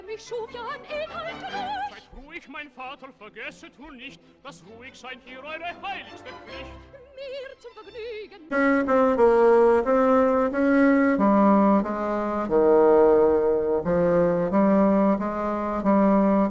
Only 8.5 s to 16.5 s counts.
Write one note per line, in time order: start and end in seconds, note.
8.50 8.84 C#4
8.87 9.17 C4
9.17 9.83 A#3
9.84 10.51 C4
10.51 11.18 C#4
11.18 11.82 G3
11.82 12.48 G#3
12.48 13.82 D#3
13.84 14.51 F3
14.51 15.17 G3
15.18 15.83 G#3
15.83 16.49 G3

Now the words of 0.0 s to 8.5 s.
mich schuf, ja an Inhalt gleich. Seid ruhig, mein Vater, vergesset nun nicht, dass ruhig sein hier eure heiligste Pflicht. Mir zum Vergnügen